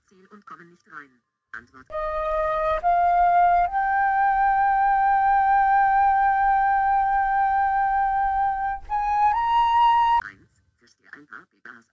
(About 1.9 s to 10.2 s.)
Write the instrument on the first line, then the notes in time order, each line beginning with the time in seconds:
flute
1.90 D#5
2.82 F5
3.67 G5
8.89 G#5
9.33 A#5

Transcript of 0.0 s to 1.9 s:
Ziel und komme nicht rein. Antwort